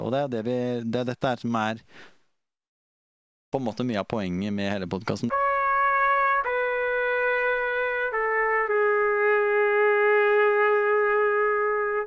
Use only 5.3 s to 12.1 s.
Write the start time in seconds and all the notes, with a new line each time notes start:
5.30 C#5
6.44 B4
8.12 A4
8.68 G#4